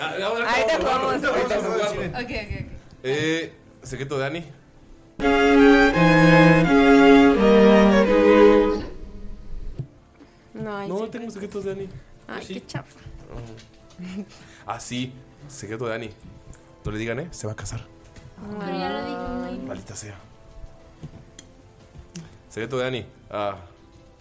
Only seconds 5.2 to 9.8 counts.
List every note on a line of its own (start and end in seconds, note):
5.20 5.91 C#4
5.20 5.94 C#4
5.20 5.92 G#4
5.20 5.57 F5
5.58 5.93 G5
5.92 6.67 E3
5.92 6.65 D#4
5.92 6.64 C5
5.92 6.63 G#5
6.63 7.36 C#4
6.63 7.34 C#4
6.63 7.39 G#4
6.63 7.34 F5
7.34 8.07 G3
7.34 8.05 A#3
7.34 8.08 A#4
7.34 7.90 D#5
7.90 8.04 C#5
8.04 8.79 G#3
8.04 8.78 D#4
8.04 8.79 G#4
8.04 8.75 B4